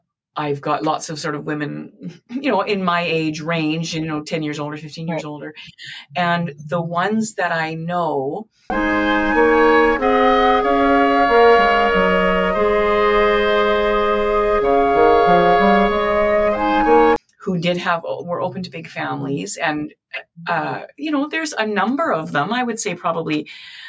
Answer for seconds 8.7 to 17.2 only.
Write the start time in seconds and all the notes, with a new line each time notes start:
8.70 G#3 D#4 C5 G#5
9.33 A#3 C#5
9.97 C4 G#4 D#5 F#5
10.63 C#4 C#5 F5
11.28 A#3 A#4
11.57 G#3
11.90 F#3 D#5
12.54 G#3 G#4 C5
14.61 C#3 C#5 F5
14.94 D#3
15.26 F3
15.59 G3
15.89 G#3 D#5
16.51 D#4 C5 G#5
16.84 A#3 C#5